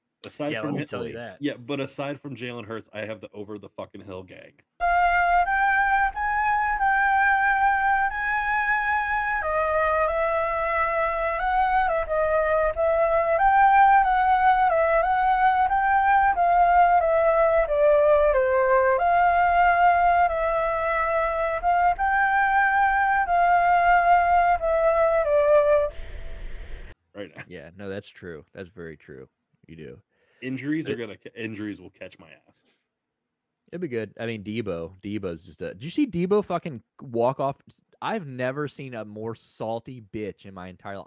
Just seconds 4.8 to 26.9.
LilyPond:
\new Staff \with { instrumentName = "flute" } { \time 4/4 \tempo 4 = 91 f''4 g''4 gis''4 g''4~ | g''4 gis''2 dis''4 | e''2 fis''8. e''16 dis''4 | e''4 g''4 fis''4 e''8 fis''8~ |
fis''8 g''4 f''4 e''4 d''8~ | d''8 c''4 f''2 e''8~ | e''4. f''8 g''2 | f''2 e''4 d''4 | }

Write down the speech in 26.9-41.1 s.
right now. Yeah, no, that's true. That's very true. You do. Injuries are gonna injuries will catch my ass. It'd be good. I mean, Deebo. Deebo's just a. Did you see Deebo fucking walk off? I've never seen a more salty bitch in my entire life.